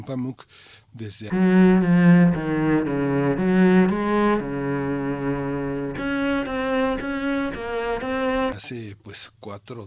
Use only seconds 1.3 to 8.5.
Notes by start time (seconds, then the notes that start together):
1.31 F#3
1.81 F3
2.34 D#3
2.85 C#3
3.37 F#3
3.89 G#3
4.40 C#3
5.97 C#4
6.46 C4
7.00 C#4
7.54 A#3
8.01 C4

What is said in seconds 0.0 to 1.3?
Pamuk desde